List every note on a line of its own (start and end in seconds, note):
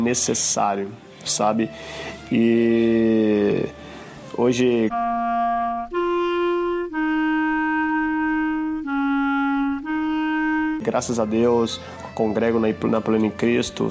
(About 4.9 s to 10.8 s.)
4.90 5.87 A#3
5.91 6.89 F4
6.89 8.83 D#4
8.83 9.81 C#4
9.82 10.80 D#4